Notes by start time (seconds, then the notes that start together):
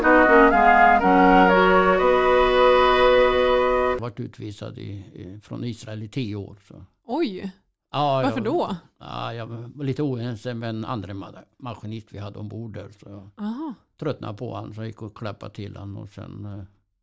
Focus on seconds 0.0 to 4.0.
0.00 B3 D#4 F#4 D#5
0.27 A#3 C#4
0.50 G#3 B3 G#4 F5
0.99 F#3 C#4 A#4 F#5
1.48 F#4 C#5
1.98 B3 B4 D#5